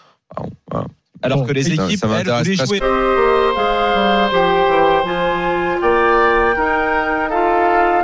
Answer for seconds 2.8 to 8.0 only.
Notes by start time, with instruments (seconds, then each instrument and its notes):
2.80 bassoon C4, clarinet G4, oboe C5, flute D#5
3.16 bassoon A#3
3.54 bassoon G#3, clarinet G#4, flute F5
3.94 bassoon G3
4.31 bassoon F3, clarinet G4, flute G5
4.67 bassoon E3
5.03 bassoon F3, clarinet F4, flute G#5
5.80 bassoon A#3, oboe D5, flute G5
6.55 bassoon D#4, clarinet D#4, oboe A#4
7.29 clarinet F4, oboe A4, flute F5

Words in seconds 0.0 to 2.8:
Ah, bon, voilà. Alors Bon, que les équipes, ça elles, voulaient jouer.